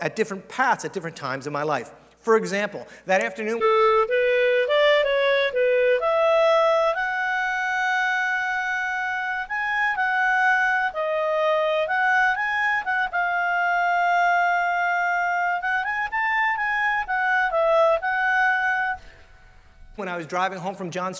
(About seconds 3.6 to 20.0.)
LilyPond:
\new Staff \with { instrumentName = "clarinet" } { \time 4/4 \tempo 4 = 125 a'4 b'4~ b'16 d''8. cis''4 | b'4 e''2 fis''4~ | fis''1~ | fis''16 gis''4 fis''2 dis''8.~ |
dis''4~ dis''16 fis''4 gis''4 fis''8 f''16~ | f''1~ | f''4 fis''8 gis''8 a''4 gis''4 | fis''4 e''4 fis''2 | }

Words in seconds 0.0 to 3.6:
at different paths at different times in my life. For example, that afternoon